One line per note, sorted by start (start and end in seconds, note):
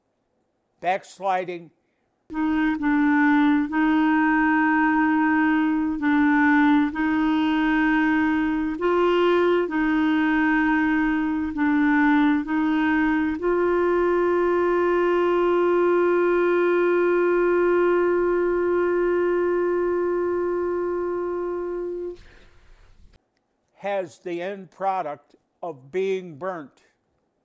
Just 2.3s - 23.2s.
2.30 2.76 D#4
2.79 3.68 D4
3.68 5.98 D#4
5.98 6.91 D4
6.92 8.76 D#4
8.78 9.68 F4
9.68 11.52 D#4
11.53 12.44 D4
12.44 13.36 D#4
13.38 22.15 F4